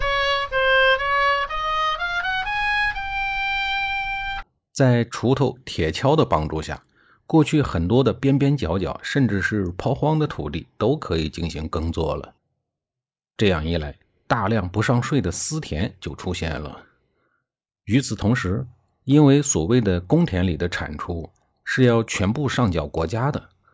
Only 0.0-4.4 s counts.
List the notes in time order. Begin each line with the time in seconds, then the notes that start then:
0.00 C#5
0.51 C5
0.98 C#5
1.49 D#5
1.98 F5
2.23 F#5
2.45 G#5
2.94 G5